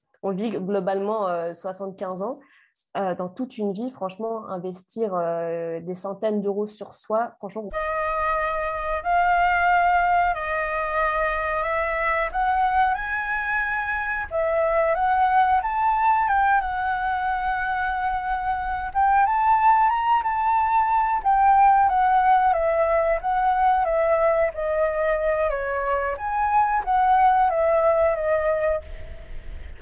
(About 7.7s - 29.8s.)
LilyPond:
\new Staff \with { instrumentName = "flute" } { \time 4/4 \tempo 4 = 91 dis''2 f''2 | dis''2 e''4 fis''4 | gis''2 e''4 fis''4 | a''4 g''8 fis''2~ fis''8~ |
fis''4 g''8 a''4 ais''8 a''4~ | a''8 g''4 fis''4 e''4 fis''8~ | fis''8 e''4 dis''4. cis''4 | gis''4 fis''4 e''4 dis''4 | }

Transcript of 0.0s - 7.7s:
on vit globalement 75 euh, ans. Euh, dans toute une vie, franchement, investir euh, des centaines d'euros sur soi, franchement, pour